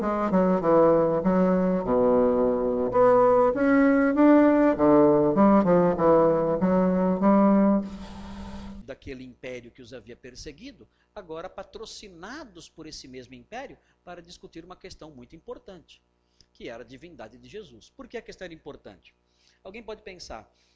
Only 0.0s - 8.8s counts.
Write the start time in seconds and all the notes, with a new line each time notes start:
0.00 G#3
0.31 F#3
0.60 E3
1.23 F#3
1.84 B2
2.91 B3
3.54 C#4
4.15 D4
4.76 D3
5.34 G3
5.64 F3
5.97 E3
6.60 F#3
7.20 G3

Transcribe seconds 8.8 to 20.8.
daquele império que os havia perseguido, agora patrocinados por esse mesmo império para discutir uma questão muito importante que era a divindade de Jesus. Por que a questão era importante? Alguém pode pensar,